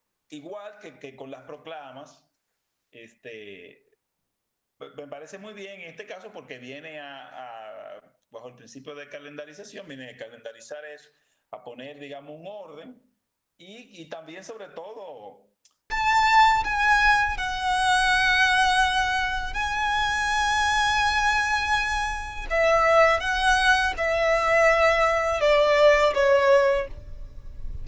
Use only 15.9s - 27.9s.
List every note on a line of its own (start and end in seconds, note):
15.90 16.63 A5
16.64 17.37 G#5
17.37 19.53 F#5
19.53 22.46 G#5
22.50 23.20 E5
23.20 23.93 F#5
23.97 25.40 E5
25.40 26.13 D5
26.14 26.87 C#5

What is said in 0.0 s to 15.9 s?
igual que, que, con las proclamas, este, me parece muy bien en este caso porque viene a, bajo el principio de calendarización, viene a calendarizar eso, a poner, digamos, un orden y, y también sobre todo